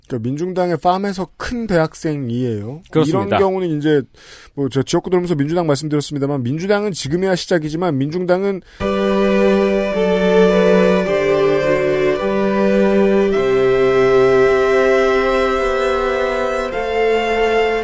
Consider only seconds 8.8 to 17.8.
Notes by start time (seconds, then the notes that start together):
8.80 G3 G4 B4 D5
9.94 F#3 A4
10.49 B4
11.05 D3 G4 C5
11.64 F#4
12.16 G3 G4 B4
13.31 C3 C5 E5
14.46 C4
15.58 B3
16.71 A3 A4 F5